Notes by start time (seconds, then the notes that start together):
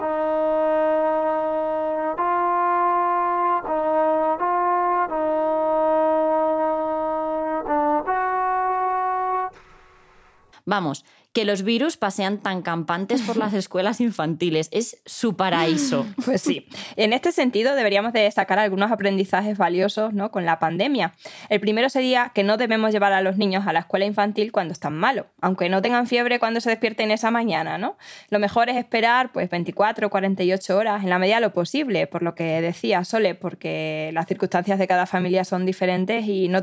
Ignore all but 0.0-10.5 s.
0.00 D#4
2.17 F4
3.67 D#4
4.38 F4
5.09 D#4
7.67 D4
8.06 F#4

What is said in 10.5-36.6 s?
Vamos, que los virus pasean tan campantes por las escuelas infantiles. Es su paraíso. Pues sí. En este sentido, deberíamos de sacar algunos aprendizajes valiosos ¿no? con la pandemia. El primero sería que no debemos llevar a los niños a la escuela infantil cuando están malos, aunque no tengan fiebre cuando se despierten esa mañana. ¿no? Lo mejor es esperar pues 24 o 48 horas en la medida de lo posible, por lo que decía Sole, porque las circunstancias de cada familia son diferentes y no